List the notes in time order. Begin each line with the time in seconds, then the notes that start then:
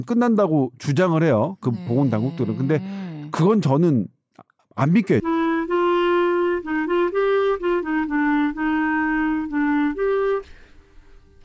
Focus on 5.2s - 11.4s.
5.20 E4
5.66 F4
6.62 D#4
6.86 F4
7.11 G4
7.59 F4
7.82 D#4
8.06 D4
8.53 D#4
9.48 D4
9.94 G4